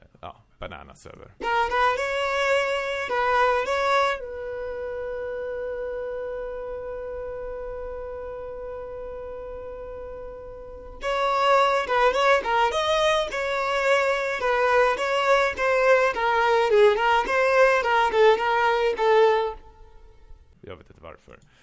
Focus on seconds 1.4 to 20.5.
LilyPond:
\new Staff \with { instrumentName = "violin" } { \time 4/4 \tempo 4 = 106 ais'8 b'8 cis''2 b'4 | cis''4 b'2.~ | b'1~ | b'1~ |
b'4 cis''4. b'8 cis''8 ais'8 | dis''4 cis''2 b'4 | cis''4 c''4 ais'4 gis'8 ais'8 | c''4 ais'8 a'8 ais'4 a'4 | }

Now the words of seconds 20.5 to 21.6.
Jag vet inte varför.